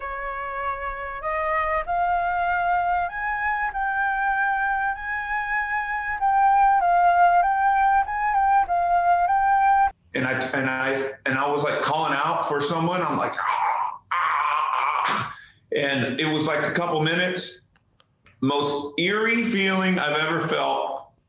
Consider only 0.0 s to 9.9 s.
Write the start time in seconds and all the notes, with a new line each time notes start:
0.00 C#5
1.21 D#5
1.86 F5
3.08 G#5
3.73 G5
4.94 G#5
6.19 G5
6.80 F5
7.42 G5
8.06 G#5
8.34 G5
8.67 F5
9.27 G5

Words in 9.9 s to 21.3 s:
And I and I and I was like calling out for someone. I'm like, "Ah, ah, ah." and it was like a couple minutes. Most eerie feeling I've ever felt.